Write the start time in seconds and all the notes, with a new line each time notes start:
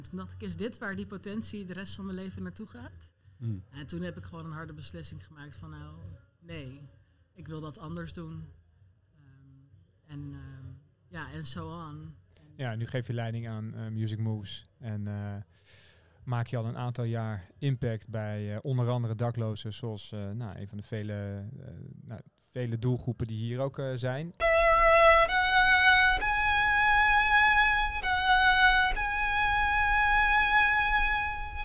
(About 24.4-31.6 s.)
24.40 E5
25.28 F#5
26.20 G#5
28.02 F#5
28.95 G#5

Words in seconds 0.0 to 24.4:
En toen dacht ik, is dit waar die potentie de rest van mijn leven naartoe gaat? Hm. En toen heb ik gewoon een harde beslissing gemaakt van, nou, nee, ik wil dat anders doen. Ehm, en ehm, ja, en zo aan. Ja, nu geef je leiding aan eh, Music Moves. En eh, maak je al een aantal jaar impact bij eh, onder andere daklozen, zoals eh, nou, een van de vele, eh, nou, vele doelgroepen die hier ook zijn.